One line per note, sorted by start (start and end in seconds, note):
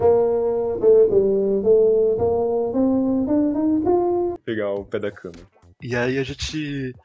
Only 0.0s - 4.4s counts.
0.00 0.79 A#3
0.80 1.08 A3
1.10 1.63 G3
1.63 2.17 A3
2.18 2.73 A#3
2.73 3.27 C4
3.27 3.54 D4
3.54 3.81 D#4
3.85 4.36 F4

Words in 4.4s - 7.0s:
pegar o Pé da Cama. E aí a gente.